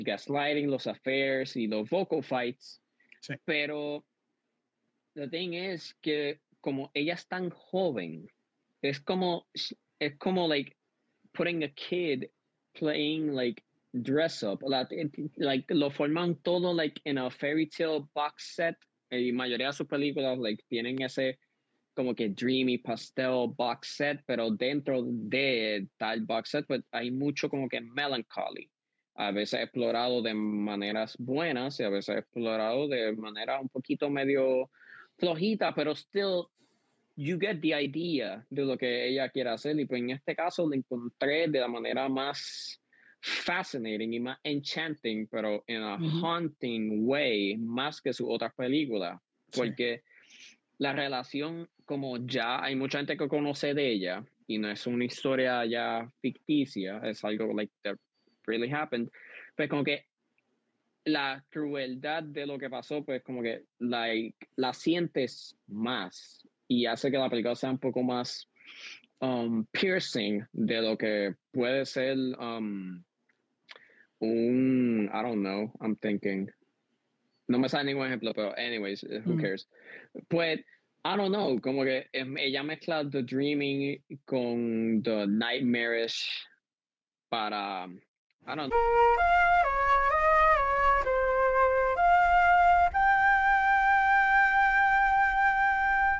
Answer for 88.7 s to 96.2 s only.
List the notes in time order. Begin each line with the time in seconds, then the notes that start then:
88.71 A#4
89.17 F5
89.63 C#5
90.10 D#5
90.56 C#5
91.04 C5
91.96 F5
92.93 G5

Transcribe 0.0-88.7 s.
gaslighting, los affairs y los vocal fights. Pero the thing is que como ella es tan joven, es como, es como like putting a kid playing like dress up, like, lo forman todo like in a fairy tale box set y mayoría de sus películas like tienen ese como que dreamy pastel box set, pero dentro de tal box set pues hay mucho como que melancholy. A veces explorado de maneras buenas y a veces explorado de manera un poquito medio flojita, pero still you get the idea de lo que ella quiere hacer y pues en este caso lo encontré de la manera más fascinating y más enchanting, pero en a haunting way más que su otras películas, porque la relación como ya hay mucha gente que conoce de ella y no es una historia ya ficticia, es algo like that really happened, pues como que la crueldad de lo que pasó, pues como que like, la sientes más y hace que la película sea un poco más um, piercing de lo que puede ser um, un, I don't know, I'm thinking. No me sale ningún ejemplo, pero anyways, who cares. Pues, I don't know, como que ella mezcla the dreaming con the nightmarish para, I don't